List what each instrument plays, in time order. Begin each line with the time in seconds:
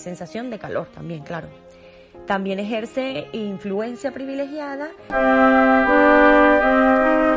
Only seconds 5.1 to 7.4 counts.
5.10 bassoon C4, clarinet C4, oboe G4, flute E5
5.84 bassoon B3, clarinet D4, flute D5
6.60 clarinet C4, bassoon C4, flute D#5
7.00 clarinet D#4